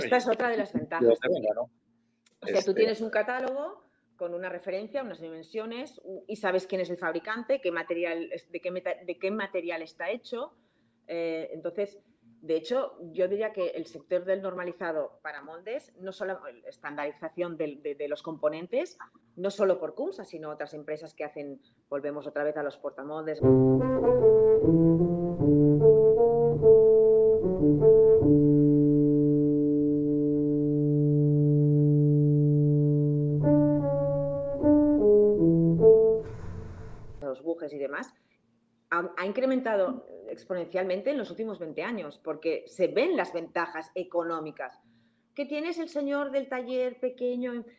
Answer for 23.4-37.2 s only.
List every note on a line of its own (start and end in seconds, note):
23.41 23.79 C3
23.79 23.99 C4
24.02 24.20 B3
24.20 24.60 A3
24.63 24.99 E3
24.99 25.39 F3
25.39 25.79 D3
25.79 26.16 A3
26.16 26.56 A#3
26.61 27.41 A3
27.42 27.59 F#3
27.59 27.79 D3
27.80 28.20 A3
28.21 33.41 D3
33.43 33.79 D4
33.79 34.59 C#4
34.62 34.98 D4
34.98 35.37 G#3
35.37 35.77 E3
35.80 36.20 A3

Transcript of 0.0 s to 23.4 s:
Esta es otra de las ventajas. O sea, tú este tienes un catálogo con una referencia, unas dimensiones y sabes quién es el fabricante, qué material, de, qué, de qué material está hecho. Eh, entonces, de hecho, yo diría que el sector del normalizado para moldes, no solo la estandarización de, los componentes, no solo por CUMSA, sino otras empresas que hacen, volvemos otra vez a los portamoldes,